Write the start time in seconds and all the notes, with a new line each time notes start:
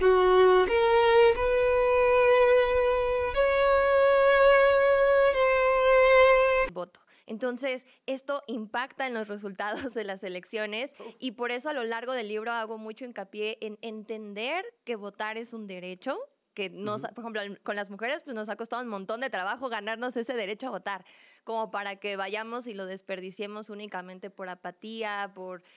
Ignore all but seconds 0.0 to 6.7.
0.00 F#4
0.68 A#4
1.35 B4
3.34 C#5
5.33 C5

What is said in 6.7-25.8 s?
voto. Entonces, esto impacta en los resultados de las elecciones y por eso a lo largo del libro hago mucho hincapié en entender que votar es un derecho que nos, por ejemplo, con las mujeres, pues nos ha costado un montón de trabajo ganarnos ese derecho a votar, como para que vayamos y lo desperdiciemos únicamente por apatía, por